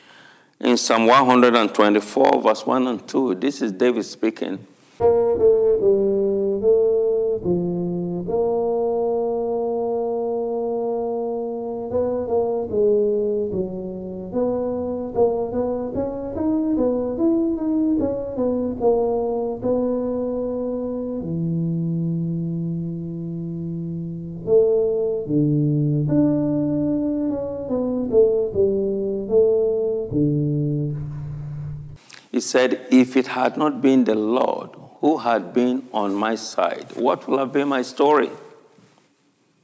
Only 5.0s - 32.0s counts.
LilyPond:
\new Staff \with { instrumentName = "tuba" } { \time 4/4 \tempo 4 = 74 ais8 a8 g4 a4 f4 | ais1~ | ais8 b8 ais8 gis4 fis4 b8~ | b8 ais8 b8 cis'8 dis'8 b8 e'8 dis'8 |
cis'8 b8 ais4 b2 | e1 | a4 d4 d'4. cis'8 | b8 a8 g4 a4 d4 | }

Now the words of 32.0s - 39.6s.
He said, If it had not been the Lord who had been on my side, what will have been my story?